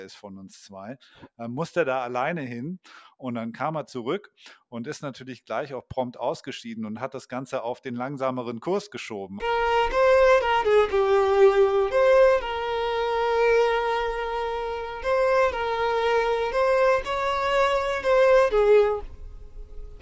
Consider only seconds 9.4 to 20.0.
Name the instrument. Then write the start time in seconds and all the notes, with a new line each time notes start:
violin
9.40 A#4
9.91 C5
10.40 A#4
10.64 G#4
10.90 G4
11.90 C5
12.40 A#4
15.02 C5
15.52 A#4
16.52 C5
17.05 C#5
18.02 C5
18.50 G#4